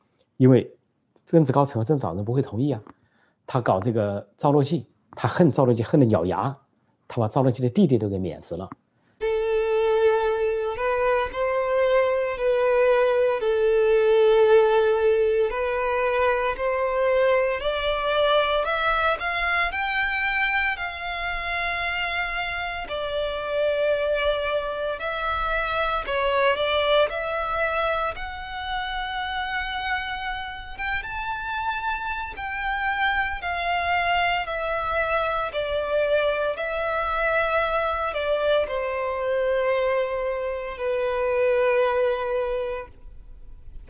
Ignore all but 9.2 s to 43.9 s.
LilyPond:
\new Staff \with { instrumentName = "violin" } { \time 4/4 \tempo 4 = 57 a'4. b'8 c''4 b'4 | a'2 b'4 c''4 | d''4 e''8 f''8 g''4 f''4~ | f''4 d''2 e''4 |
cis''8 d''8 e''4 fis''2~ | fis''8 g''16 a''4~ a''16 g''4 f''4 | e''4 d''4 e''4. d''8 | c''2 b'2 | }